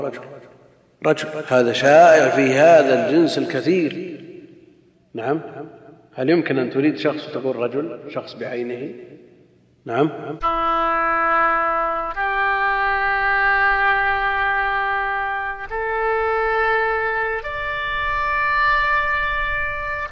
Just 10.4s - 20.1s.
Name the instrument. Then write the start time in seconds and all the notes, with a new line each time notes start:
oboe
10.42 E4
12.14 G4
15.69 A4
17.43 D5